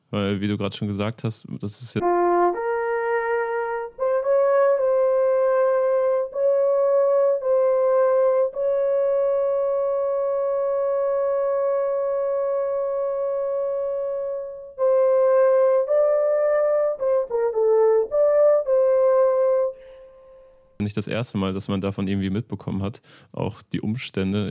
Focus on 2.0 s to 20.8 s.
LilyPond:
\new Staff \with { instrumentName = "horn" } { \time 4/4 \tempo 4 = 108 f'4 ais'2~ ais'8 c''8 | cis''4 c''2~ c''8. cis''16~ | cis''4.~ cis''16 c''2 cis''16~ | cis''1~ |
cis''1~ | cis''2. c''4~ | c''4 d''2 c''8 ais'8 | a'4 d''4 c''2 | }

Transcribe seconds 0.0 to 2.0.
Weil, wie du gerade schon gesagt hast, das ist ja